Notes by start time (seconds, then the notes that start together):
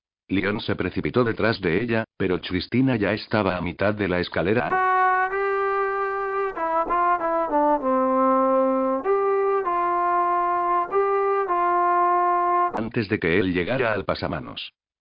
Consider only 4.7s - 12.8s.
4.70 F#4
5.30 G4
6.55 E4
6.88 F4
7.19 E4
7.49 D4
7.80 C4
9.04 G4
9.65 F4
10.91 G4
11.48 F4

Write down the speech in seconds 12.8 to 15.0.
antes de que él llegara al pasamanos.